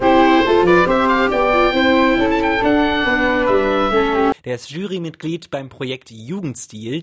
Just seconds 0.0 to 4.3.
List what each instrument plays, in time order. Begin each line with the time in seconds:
0.00 tuba C4, viola E4, flute G4, oboe C5
0.45 tuba A3, viola F4, flute A4
0.61 tuba F3, flute B4, oboe D5
0.85 tuba C4, viola G4, flute C5, oboe E5
1.08 oboe F5
1.29 tuba B3, flute D5, oboe G5
1.53 viola F4
1.72 tuba C4, viola E4, flute C5
2.17 tuba C#4, flute A4
2.30 oboe A5
2.42 oboe G5
2.61 viola D4, tuba D4, oboe F#5
3.04 tuba B3, flute B4
3.46 tuba G3, oboe E5
3.90 tuba A3, viola C#4, flute A4
4.15 flute G4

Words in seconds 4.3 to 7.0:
Der ist Jurymitglied beim Projekt Jugendstil.